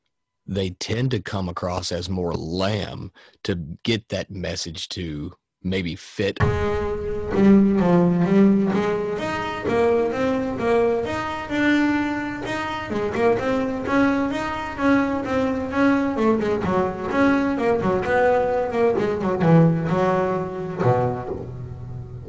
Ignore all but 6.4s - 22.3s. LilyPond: \new Staff \with { instrumentName = "double bass" } { \time 4/4 \tempo 4 = 129 gis2 g4 f4 | g4 gis4 dis'4 ais4 | c'4 ais4 dis'4 d'4~ | d'4 dis'4 gis8 ais8 c'4 |
cis'4 dis'4 cis'4 c'4 | cis'4 a8 gis8 fis4 cis'4 | ais8 fis8 b4. ais8 gis8 fis8 | e4 fis2 b,4 | }